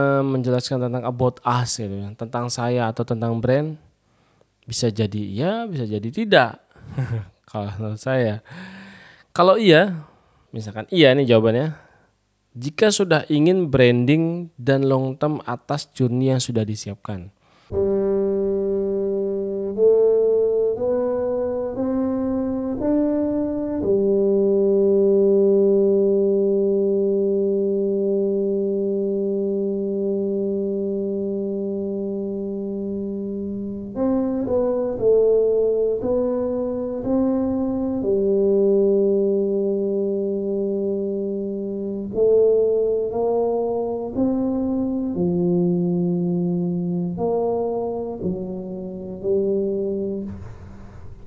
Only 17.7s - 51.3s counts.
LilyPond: \new Staff \with { instrumentName = "tuba" } { \time 4/4 \tempo 4 = 59 g2 a4 b4 | c'4 d'4 g2~ | g1~ | g1 |
c'8 b8 a4 b4 c'4 | g1 | a4 ais4 c'4 f4~ | f4 ais4 fis4 g4 | }